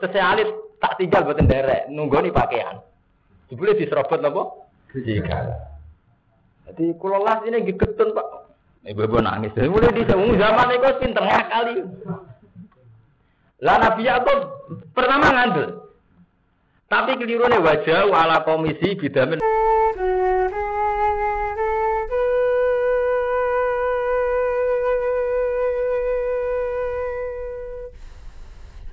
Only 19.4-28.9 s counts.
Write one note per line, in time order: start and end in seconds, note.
19.40 19.93 A4
19.95 20.48 F#4
20.51 21.56 G#4
21.56 22.09 A4
22.09 27.93 B4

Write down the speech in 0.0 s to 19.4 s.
tesealit tak tinggal buatan derek, nunggoni pakaian. Jubule diserobot napa? Jika. Jadi kalau las ini pak. Ibu-ibu nangis. Mulai di zaman itu pinter kali. Lah Nabi Yakub pertama ngandel. Tapi kelirune wajah wala komisi bidamin